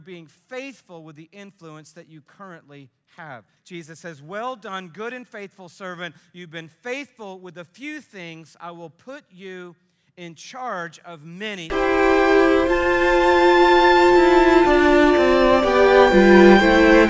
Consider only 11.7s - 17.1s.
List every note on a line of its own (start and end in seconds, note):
11.70 12.67 E4
11.70 12.66 G4
11.70 14.65 C5
11.70 12.69 G5
12.66 15.61 F4
12.66 14.14 F4
12.66 15.64 A5
14.15 14.64 E4
14.65 15.14 D4
14.65 16.11 D5
15.17 15.63 C4
15.62 16.12 B3
15.62 16.11 G4
15.62 17.10 G5
16.11 16.60 G3
16.11 16.60 F4
16.11 16.59 B4
16.59 17.09 A3
16.59 17.09 E4
16.59 17.08 C5